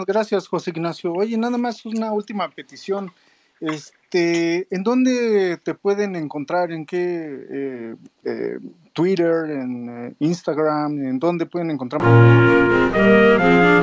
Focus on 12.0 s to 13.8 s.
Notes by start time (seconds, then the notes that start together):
12.00 A#2 C#4 F4 A#4
12.47 A#3
12.69 G#3 C4
12.92 G3 A#3 A#4 D#5
13.37 F3 C4 G#4 F5
13.60 D4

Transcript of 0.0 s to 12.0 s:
gracias, José Ignacio. Oye, nada más una última petición. Este, ¿En dónde te pueden encontrar? ¿En qué eh, eh, Twitter, en eh, Instagram? ¿En dónde pueden encontrar